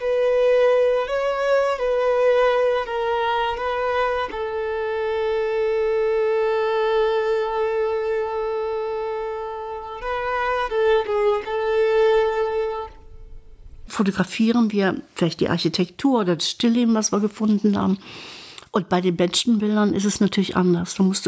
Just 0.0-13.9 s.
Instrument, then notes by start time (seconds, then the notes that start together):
violin
0.00 B4
1.07 C#5
1.79 B4
2.85 A#4
3.57 B4
4.31 A4
10.01 B4
10.69 A4
11.06 G#4
11.44 A4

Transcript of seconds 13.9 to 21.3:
fotografieren wir vielleicht die Architektur oder das Stillleben, was wir gefunden haben. Und bei den Menschenbildern ist es natürlich anders. Da musst